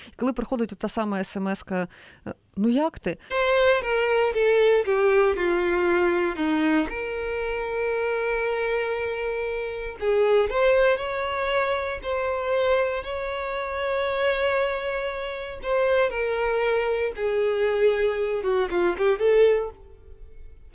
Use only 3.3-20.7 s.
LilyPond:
\new Staff \with { instrumentName = "violin" } { \time 4/4 \tempo 4 = 117 c''4 ais'4 a'4 g'4 | f'2 dis'4 ais'4~ | ais'1~ | ais'4 gis'4 c''4 cis''4~ |
cis''4 c''2 cis''4~ | cis''1 | c''4 ais'2 gis'4~ | gis'4. fis'8 f'8 g'8 a'4 | }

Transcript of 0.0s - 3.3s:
і коли приходить та сама смс-ка ну як ти?